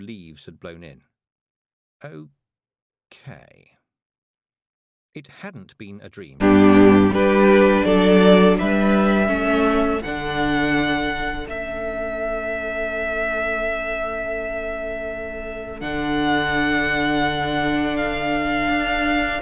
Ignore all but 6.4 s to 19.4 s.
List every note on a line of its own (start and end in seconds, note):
6.40 7.10 G2
6.40 7.13 B3
6.40 7.11 D4
6.40 7.13 G4
7.10 7.82 G3
7.10 9.27 D4
7.10 7.84 G4
7.10 7.84 B4
7.84 8.58 F#3
7.84 8.57 A4
7.84 8.57 D5
8.58 9.29 G3
8.58 9.27 B4
8.58 10.02 E5
9.27 10.01 A3
9.27 9.99 C#4
9.27 19.39 A4
10.02 11.47 D3
10.02 11.46 D4
10.02 11.46 F#5
11.46 15.81 A3
11.46 15.80 C#4
11.46 15.80 E5
15.80 18.67 D3
15.80 19.41 D4
15.80 17.96 F#5
17.96 19.41 F5
18.67 19.40 D4